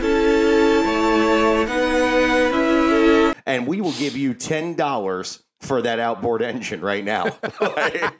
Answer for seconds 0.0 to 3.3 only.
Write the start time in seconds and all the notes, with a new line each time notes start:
0.00 C#4 E4 A4 A5
0.84 A3 C#5
1.66 B3 D#4 B4 F#5
2.50 C#4 E4 E5
2.89 A4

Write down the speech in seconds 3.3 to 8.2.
And we will give you ten dollars for that outboard engine right now.